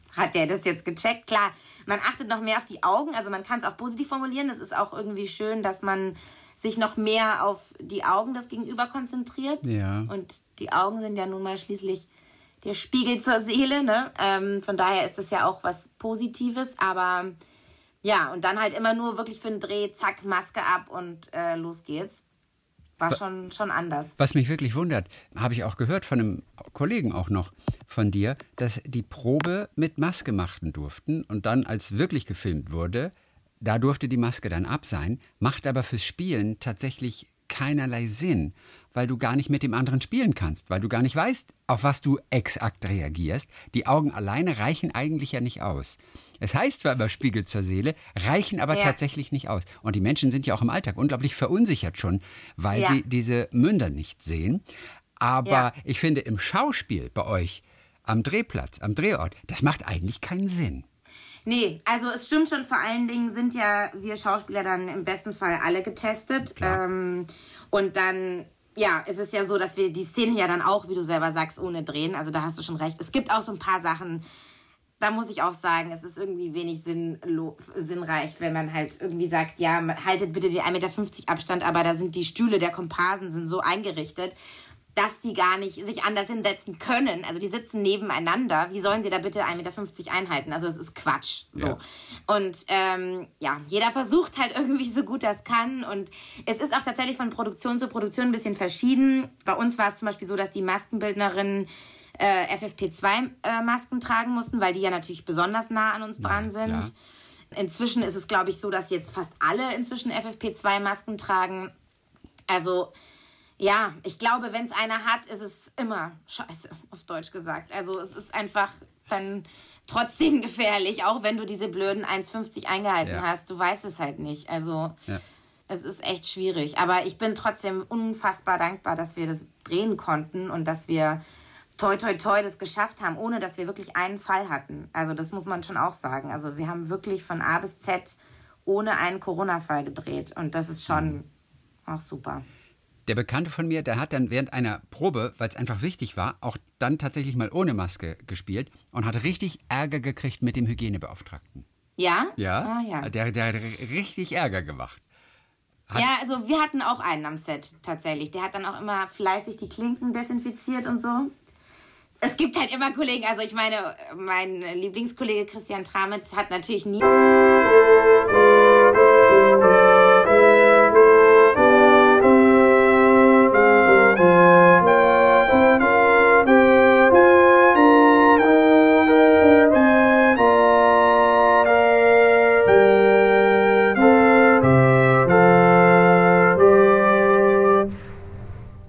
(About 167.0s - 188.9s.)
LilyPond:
<<
  \new Staff \with { instrumentName = "trumpet" } { \time 4/4 \tempo 4 = 92 c''2 d''4 c''4 | d''4 e''4 c''4 d''4 | e''2 f''4 gis''4 | g''4. f''4 g''4 gis''8~ |
gis''8 ais''4 g''2 gis''8~ | gis''8 ais''2 f''4. | g''2 f''4 e''4 | f''2 d''2 | }
  \new Staff \with { instrumentName = "horn" } { \time 4/4 g'4 a'4 b'4 c''4~ | c''4 b'4 a'4 g'4~ | g'2 gis'8 ais'8 c''4 | cis''4 c''8 ais'4 c''4.~ |
c''8 ais'2 dis''4.~ | dis''8 d''2.~ d''8~ | d''2 c''2~ | c''1 | }
  \new Staff \with { instrumentName = "trombone" } { \time 4/4 e'2 f'4 e'4 | a'4 e'2 d'4 | c'2. f'4~ | f'4 e'8 f'4 g'4 f'8~ |
f'4. dis'4 ais'4 c''8~ | c''8 f'2 ais'4.~ | ais'2 a'4 g'4 | a'2 g'2 | }
  \new Staff \with { instrumentName = "tuba" } { \time 4/4 c'4 a4 gis4 a8 g8 | fis4 gis4 a4 b4 | c'2 gis8 g8 f4 | ais4 c'8 cis'4 c'4 f'8~ |
f'8 d'4 dis'4. d'8 c'8~ | c'8 ais2.~ ais8 | g2 c'4 c4 | f2 g2 | }
>>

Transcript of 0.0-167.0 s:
hat der das jetzt gecheckt? Klar, man achtet noch mehr auf die Augen. Also man kann es auch positiv formulieren. Es ist auch irgendwie schön, dass man sich noch mehr auf die Augen des Gegenüber konzentriert. Ja. Und die Augen sind ja nun mal schließlich der Spiegel zur Seele. Ne? Ähm, von daher ist das ja auch was Positives. Aber ja, und dann halt immer nur wirklich für einen Dreh, zack, Maske ab und äh, los geht's. War schon, schon anders. Was mich wirklich wundert, habe ich auch gehört von einem Kollegen auch noch von dir, dass die Probe mit Maske machten durften und dann, als wirklich gefilmt wurde, da durfte die Maske dann ab sein, macht aber fürs Spielen tatsächlich keinerlei Sinn, weil du gar nicht mit dem anderen spielen kannst, weil du gar nicht weißt, auf was du exakt reagierst. Die Augen alleine reichen eigentlich ja nicht aus. Es heißt zwar immer Spiegel zur Seele, reichen aber ja. tatsächlich nicht aus. Und die Menschen sind ja auch im Alltag unglaublich verunsichert schon, weil ja. sie diese Münder nicht sehen. Aber ja. ich finde, im Schauspiel bei euch, am Drehplatz, am Drehort, das macht eigentlich keinen Sinn. Nee, also es stimmt schon, vor allen Dingen sind ja wir Schauspieler dann im besten Fall alle getestet. Ähm, und dann, ja, ist es ja so, dass wir die Szene ja dann auch, wie du selber sagst, ohne drehen. Also da hast du schon recht. Es gibt auch so ein paar Sachen, da muss ich auch sagen, es ist irgendwie wenig sinnreich, wenn man halt irgendwie sagt, ja, haltet bitte den 1,50 Meter Abstand, aber da sind die Stühle der Komparsen sind so eingerichtet, dass die gar nicht sich anders hinsetzen können. Also die sitzen nebeneinander. Wie sollen sie da bitte 1,50 Meter einhalten? Also es ist Quatsch. So. Ja. Und ähm, ja, jeder versucht halt irgendwie so gut das kann. Und es ist auch tatsächlich von Produktion zu Produktion ein bisschen verschieden. Bei uns war es zum Beispiel so, dass die Maskenbildnerinnen äh, FFP2-Masken äh, tragen mussten, weil die ja natürlich besonders nah an uns dran sind. Ja. Inzwischen ist es, glaube ich, so, dass jetzt fast alle inzwischen FFP2-Masken tragen. Also ja, ich glaube, wenn es einer hat, ist es immer scheiße, auf Deutsch gesagt. Also es ist einfach dann trotzdem gefährlich, auch wenn du diese blöden 1,50 eingehalten ja. hast. Du weißt es halt nicht. Also ja. es ist echt schwierig. Aber ich bin trotzdem unfassbar dankbar, dass wir das drehen konnten und dass wir toi toi toi das geschafft haben, ohne dass wir wirklich einen Fall hatten. Also das muss man schon auch sagen. Also wir haben wirklich von A bis Z ohne einen Corona-Fall gedreht und das ist schon auch super. Der Bekannte von mir, der hat dann während einer Probe, weil es einfach wichtig war, auch dann tatsächlich mal ohne Maske gespielt und hat richtig Ärger gekriegt mit dem Hygienebeauftragten. Ja? Ja. Ah, ja. Der, der hat richtig Ärger gemacht. Hat ja, also wir hatten auch einen am Set tatsächlich. Der hat dann auch immer fleißig die Klinken desinfiziert und so. Es gibt halt immer Kollegen, also ich meine, mein Lieblingskollege Christian Tramitz hat natürlich nie